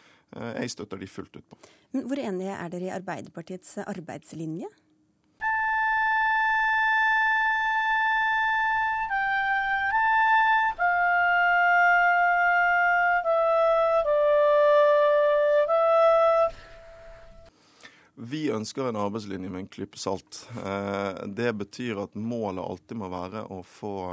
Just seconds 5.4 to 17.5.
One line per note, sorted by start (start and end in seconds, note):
5.40 9.09 A5
9.09 9.91 G5
9.91 10.73 A5
10.78 13.23 F5
13.23 14.04 E5
14.04 15.67 D5
15.67 16.49 E5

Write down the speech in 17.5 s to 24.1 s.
Vi ønsker en arbeidslinje med en klype salt. Eh, det betyr at målet alltid må være å få